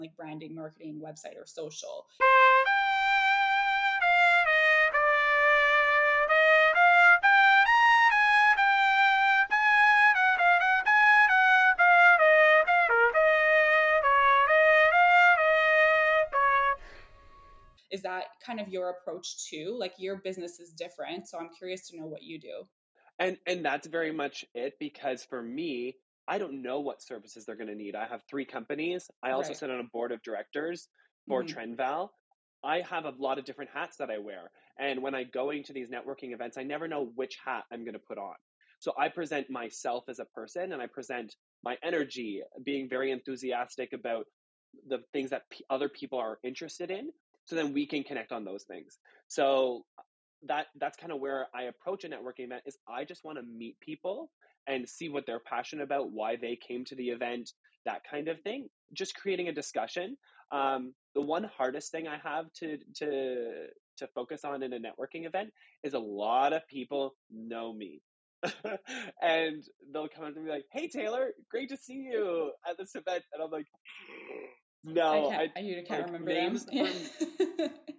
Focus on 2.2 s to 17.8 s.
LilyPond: \new Staff \with { instrumentName = "trumpet" } { \time 4/4 \tempo 4 = 132 c''4 g''2. | f''4 dis''4 d''2~ | d''4 dis''4 f''4 g''4 | ais''4 gis''4 g''2 |
gis''4. fis''8 f''8 fis''8 gis''4 | fis''4 f''4 dis''4 f''8 ais'8 | dis''2 cis''4 dis''4 | f''4 dis''2 cis''4 | }